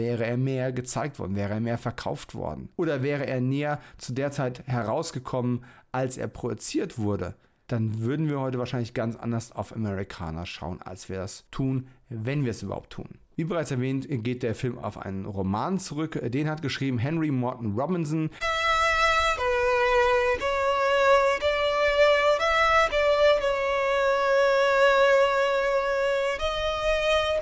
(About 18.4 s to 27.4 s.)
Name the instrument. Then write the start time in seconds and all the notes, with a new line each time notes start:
violin
18.41 E5
19.37 B4
20.40 C#5
21.40 D5
22.39 E5
22.91 D5
23.40 C#5
26.39 D#5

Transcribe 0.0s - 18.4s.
Wäre er mehr gezeigt worden? Wäre er mehr verkauft worden? Oder wäre er näher zu der Zeit herausgekommen, als er produziert wurde? Dann würden wir heute wahrscheinlich ganz anders auf Amerikaner schauen, als wir das tun, wenn wir es überhaupt tun. Wie bereits erwähnt, geht der Film auf einen Roman zurück. Den hat geschrieben Henry Morton Robinson.